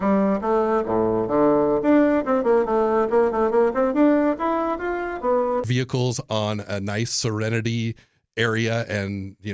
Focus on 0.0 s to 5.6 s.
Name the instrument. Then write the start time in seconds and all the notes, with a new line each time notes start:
bassoon
0.00 G3
0.41 A3
0.85 A2
1.27 D3
1.81 D4
2.25 C4
2.43 A#3
2.65 A3
3.10 A#3
3.31 A3
3.50 A#3
3.74 C4
3.93 D4
4.38 E4
4.78 F4
5.20 B3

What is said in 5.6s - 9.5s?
vehicles on a nice Serenity area, and you